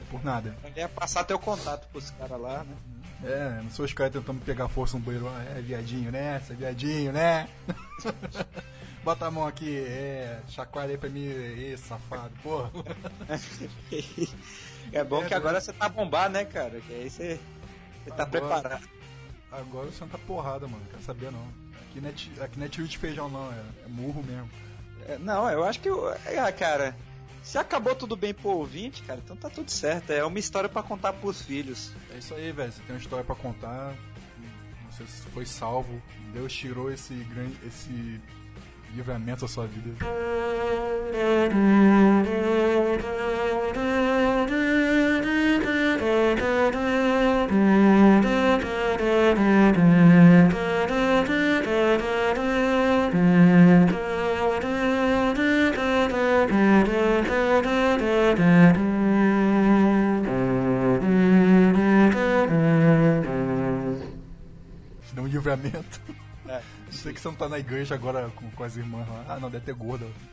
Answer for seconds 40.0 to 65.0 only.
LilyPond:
\new Staff \with { instrumentName = "cello" } { \time 4/4 \tempo 4 = 80 ais4. a8 g4 a4 | ais4 c'4 d'4 dis'8 d'8 | a8 b8 c'4 g4 c'8 ais8 | a8 g8 f4 ais8 c'8 d'8 a8 |
ais8 c'4 f4 ais4 c'8~ | c'8 d'8 c'8 b8 g8 a8 b8 c'8 | a8 f8 g2 c4 | fis4 g8 b8 e4 c4 | }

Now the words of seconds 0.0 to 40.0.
Por nada. Ele ia passar teu contato pros caras lá, né? É, não sou os caras tentando pegar força no banheiro, ah, é viadinho, né? Você é viadinho, né? Bota a mão aqui, é, chacoalha aí pra mim, ê, safado, porra. É bom É, que agora você tá bombado, né, cara? Que aí você, você tá Agora- preparado. Agora você não tá porrada, mano, quer saber não. Aqui não é, aqui não é tiro de feijão não, é, é murro mesmo. É, não, eu acho que. eu- Ah, cara, se acabou tudo bem pro ouvinte, cara, então tá tudo certo. É uma história pra contar pros filhos. É isso aí, velho. Você tem uma história pra contar. Você foi salvo. Deus tirou esse grande, esse livramento da sua vida.